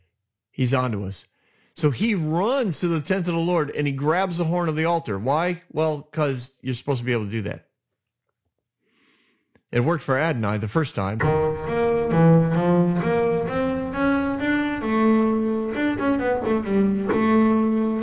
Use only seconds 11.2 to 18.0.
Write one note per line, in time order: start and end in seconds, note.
11.22 11.67 D#3
11.67 12.11 A#3
12.11 12.55 E3
12.55 13.00 F3
13.01 13.47 A#3
13.48 13.93 C4
13.93 14.38 C#4
14.39 14.81 D4
14.81 15.72 A3
15.75 15.97 D4
15.99 16.19 C#4
16.19 16.41 B3
16.45 16.63 A3
16.63 17.09 G3
17.11 18.02 A3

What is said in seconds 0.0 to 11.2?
He's onto us. So he runs to the tent of the Lord and he grabs the horn of the altar. Why? Well, because you're supposed to be able to do that. It worked for Adonijah the first time.